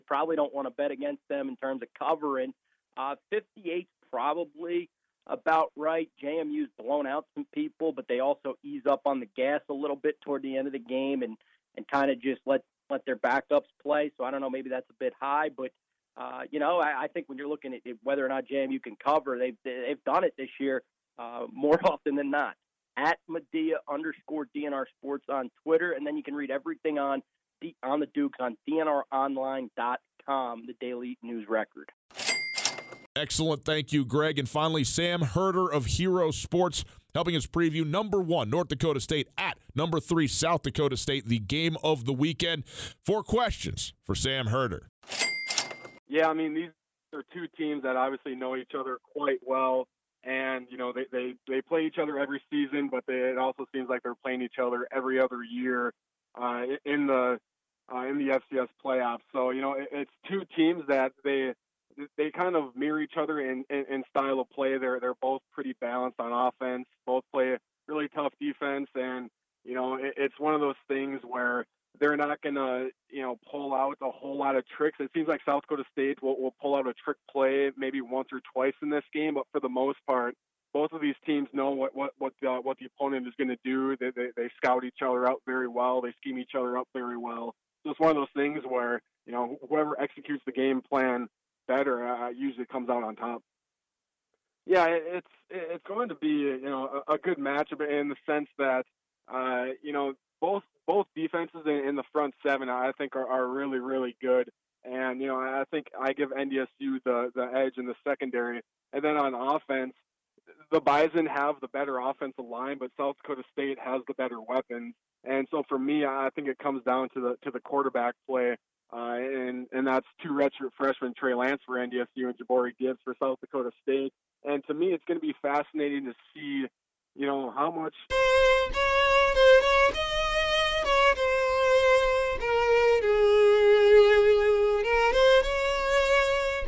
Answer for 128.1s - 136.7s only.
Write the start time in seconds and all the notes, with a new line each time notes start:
128.10 C5
128.73 C#5
129.34 C5
129.61 C#5
129.93 D#5
130.84 C#5
131.15 C5
132.40 A#4
133.01 G#4
134.83 A#4
135.12 C5
135.42 C#5